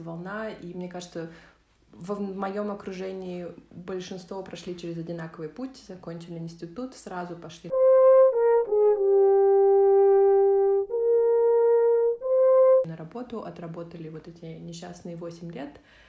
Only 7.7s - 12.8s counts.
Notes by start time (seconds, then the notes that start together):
7.70 C5
8.32 A#4
8.67 G#4
8.95 G4
10.89 A#4
12.21 C5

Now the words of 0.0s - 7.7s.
волна. И мне кажется, в моем окружении большинство прошли через одинаковый путь, закончили институт, сразу пошли